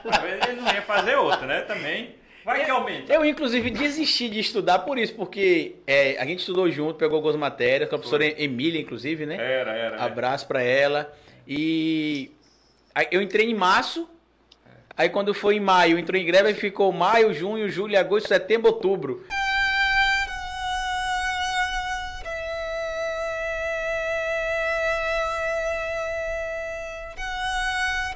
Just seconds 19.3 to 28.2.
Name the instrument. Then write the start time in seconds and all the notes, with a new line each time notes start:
violin
19.30 G5
20.27 F#5
22.24 E5
27.16 F#5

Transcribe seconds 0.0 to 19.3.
Ele não ia fazer outra, né? Também Vai que aumenta. Eu, inclusive, desisti de estudar por isso, porque é, a gente estudou junto, pegou algumas matérias, com a professora Emília, inclusive, né? Era, era. Abraço para ela. E eu entrei em março, Aí quando foi em maio, entrou em greve, ficou maio, junho, julho, agosto, setembro, outubro.